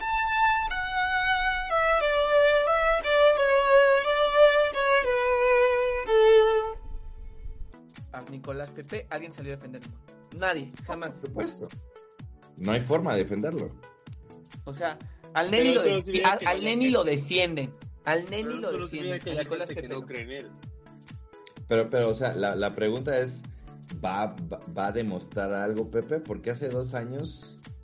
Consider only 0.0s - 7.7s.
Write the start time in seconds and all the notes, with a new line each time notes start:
0.00 A5
0.70 F#5
1.70 E5
2.00 D5
2.67 E5
3.03 D5
3.36 C#5
4.04 D5
4.73 C#5
5.04 B4
6.06 A4